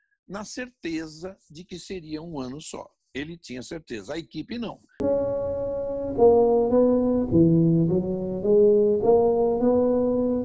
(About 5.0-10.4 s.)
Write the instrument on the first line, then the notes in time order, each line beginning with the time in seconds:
tuba
5.00 C#4
6.17 A#3
6.70 B3
7.31 E3
7.89 F#3
8.43 G#3
9.03 A#3
9.60 B3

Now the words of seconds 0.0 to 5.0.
na certeza de que seria um ano só ele tinha certeza, a equipe não.